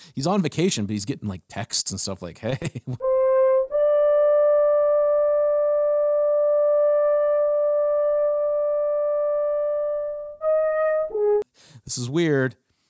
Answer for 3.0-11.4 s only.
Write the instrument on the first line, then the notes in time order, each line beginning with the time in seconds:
horn
3.00 C5
3.70 D5
10.40 D#5
11.10 G#4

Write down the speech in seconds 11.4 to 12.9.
this is weird.